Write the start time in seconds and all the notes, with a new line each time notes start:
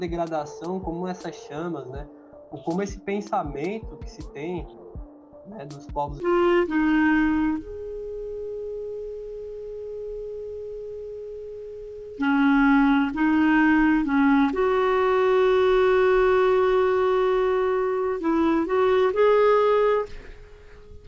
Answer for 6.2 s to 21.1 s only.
6.20 F4
6.67 D#4
7.58 G#4
12.18 C#4
13.14 D#4
14.05 C#4
14.52 F#4
18.20 E4
18.66 F#4
19.13 G#4